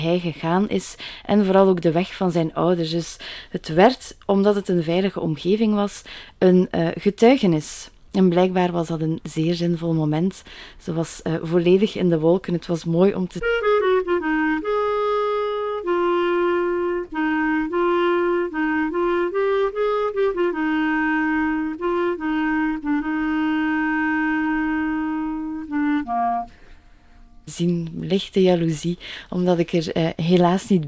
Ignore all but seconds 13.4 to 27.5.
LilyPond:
\new Staff \with { instrumentName = "clarinet" } { \time 4/4 \tempo 4 = 147 ais'8 gis'8 fis'8 f'8 dis'4 gis'4~ | gis'2 f'2~ | f'4 dis'4. f'4.~ | f'8 dis'4 f'4 g'4 gis'8~ |
gis'8 g'8 f'8 dis'2~ dis'8~ | dis'8 f'4 dis'4. d'8 dis'8~ | dis'1~ | dis'2 d'4 ais4 | }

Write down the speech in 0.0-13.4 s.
hij gegaan is en vooral ook de weg van zijn ouders. Dus het werd, omdat het een veilige omgeving was, een uh, getuigenis. En blijkbaar was dat een zeer zinvol moment. Ze was uh, volledig in de wolken. Het was mooi om te